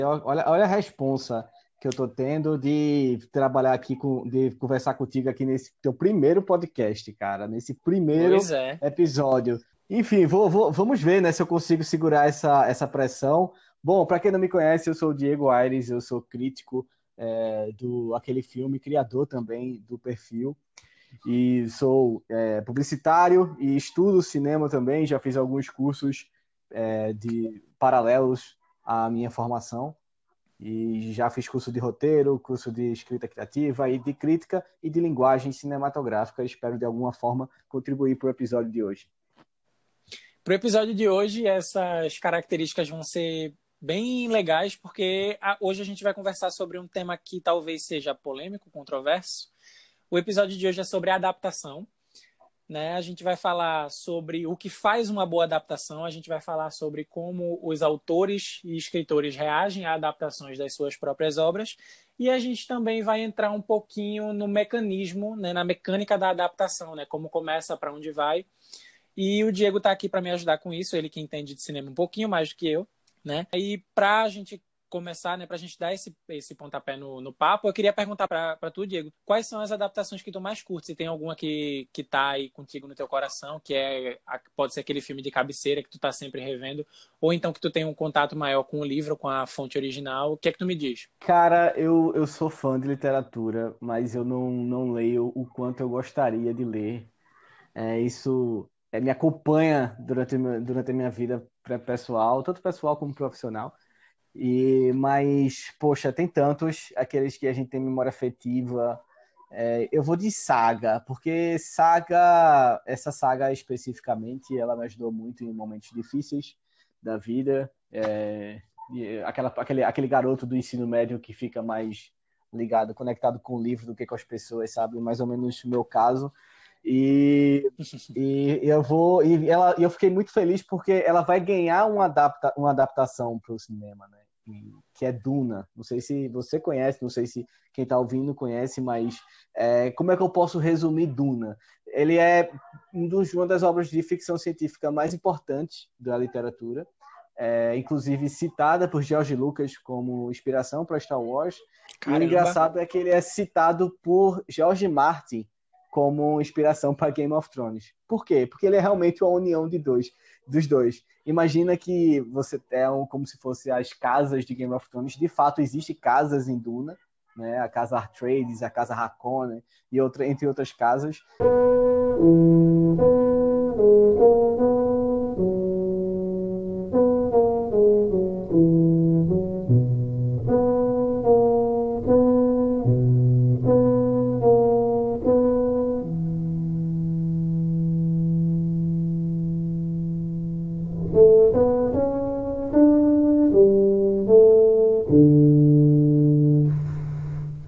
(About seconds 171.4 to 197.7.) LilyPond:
\new Staff \with { instrumentName = "tuba" } { \time 4/4 \tempo 4 = 76 b4 e4 b4 gis8 ais8 | b4 fis2 b8 ais8 | gis8 fis8 e4 fis8 b,4 b8~ | b8 ais4 b4 b,4 b8~ |
b8 ais4 b4 e4.~ | e1~ | e4 a8 b8 cis'4 d'4 | g4 a4 d2 | }